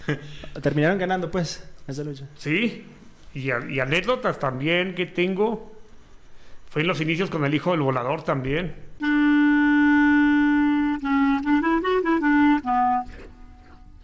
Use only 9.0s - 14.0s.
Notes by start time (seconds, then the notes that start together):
9.00 D4
11.01 C#4
11.43 D4
11.61 E4
11.81 F#4
12.02 E4
12.20 D4
12.63 B3